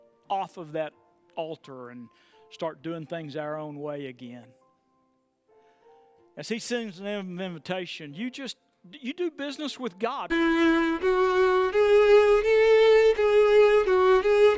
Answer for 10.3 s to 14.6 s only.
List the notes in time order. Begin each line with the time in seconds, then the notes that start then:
10.30 E4
11.01 F#4
11.72 G#4
12.43 A4
13.16 G#4
13.86 F#4
14.22 G#4